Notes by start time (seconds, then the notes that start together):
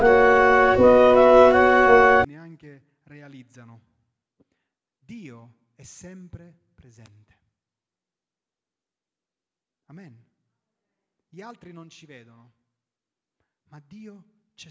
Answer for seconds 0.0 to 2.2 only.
0.00 A#3 F#4 C#5 F#5
0.77 B3 B4 D#5
1.15 E5
1.50 C#5 F#5
1.87 A#3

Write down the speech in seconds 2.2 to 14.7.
neanche realizzano. Dio è sempre presente. Amen. Gli altri non ci vedono, ma Dio c'è